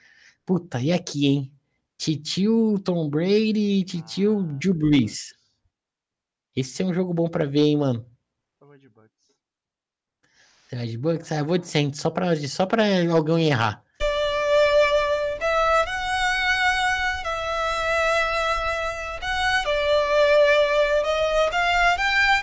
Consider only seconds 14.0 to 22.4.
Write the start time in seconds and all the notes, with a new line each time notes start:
14.00 D5
15.41 E5
15.86 F#5
17.23 E5
19.21 F#5
19.65 D5
21.03 D#5
21.51 F5
21.97 G5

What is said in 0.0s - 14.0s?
Puta, e aqui, hein? Titio Tom Brady e Titio ah, Drew Brees. Esse é um jogo bom pra ver, hein, mano? Eu vou de Bucks. Você vai de Bucks? Ah, eu vou de Saints, só pra, só pra alguém errar.